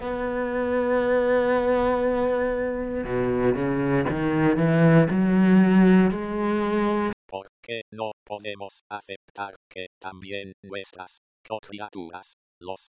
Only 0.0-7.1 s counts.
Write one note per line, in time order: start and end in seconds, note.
0.00 3.04 B3
3.04 3.54 B2
3.54 4.05 C#3
4.09 4.56 D#3
4.56 5.07 E3
5.10 6.10 F#3
6.10 7.12 G#3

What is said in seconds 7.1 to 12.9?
¿por qué no podemos aceptar que también nuestras criaturas, los